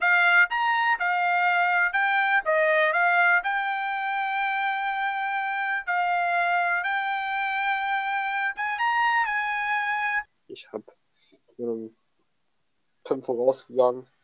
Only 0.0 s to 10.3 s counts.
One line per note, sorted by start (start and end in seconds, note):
0.00 0.49 F5
0.50 0.98 A#5
0.99 1.92 F5
1.92 2.41 G5
2.45 2.92 D#5
2.92 3.41 F5
3.43 5.86 G5
5.86 6.83 F5
6.83 8.54 G5
8.56 8.78 G#5
8.78 9.25 A#5
9.25 10.23 G#5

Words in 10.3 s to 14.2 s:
Ich habe um 5 Uhr rausgegangen,